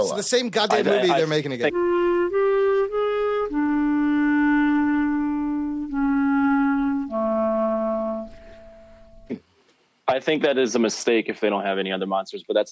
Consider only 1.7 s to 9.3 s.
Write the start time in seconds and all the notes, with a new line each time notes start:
1.70 F4
2.29 G4
2.88 G#4
3.49 D4
5.88 C#4
7.07 A3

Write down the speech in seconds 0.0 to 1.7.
it's the same goddamn I- movie I they're making again.